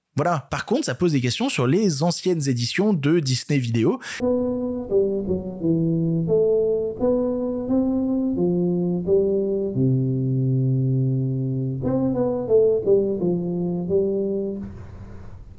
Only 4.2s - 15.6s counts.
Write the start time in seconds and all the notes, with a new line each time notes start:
4.20 B3
4.89 G3
5.27 F#3
5.60 E3
6.27 A3
6.99 B3
7.68 C4
8.36 F3
9.06 G3
9.74 C3
11.84 C4
12.14 B3
12.47 A3
12.85 G3
13.20 F3
13.88 G3